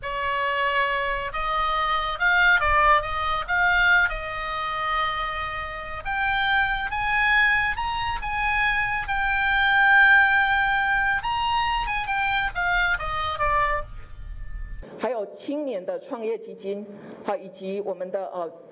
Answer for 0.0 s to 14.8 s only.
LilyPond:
\new Staff \with { instrumentName = "oboe" } { \time 4/4 \tempo 4 = 139 cis''2. dis''4~ | dis''4 f''4 d''4 dis''4 | f''4. dis''2~ dis''8~ | dis''2 g''2 |
gis''2 ais''4 gis''4~ | gis''4 g''2.~ | g''2 ais''4. gis''8 | g''4 f''4 dis''4 d''4 | }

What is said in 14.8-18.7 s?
还有青年的创业基金，好，以及我们的呃